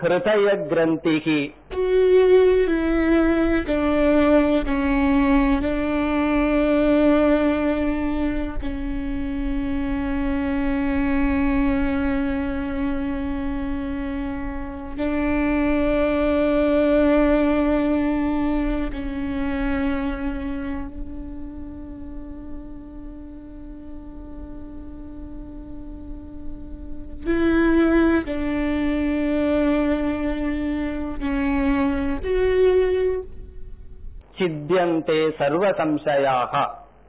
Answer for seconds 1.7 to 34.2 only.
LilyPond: \new Staff \with { instrumentName = "viola" } { \time 4/4 \tempo 4 = 61 fis'4 e'4 d'4 cis'4 | d'2. cis'4~ | cis'1~ | cis'4. d'2~ d'8~ |
d'4. cis'2 d'8~ | d'1~ | d'2 e'4 d'4~ | d'2 cis'4 fis'4 | }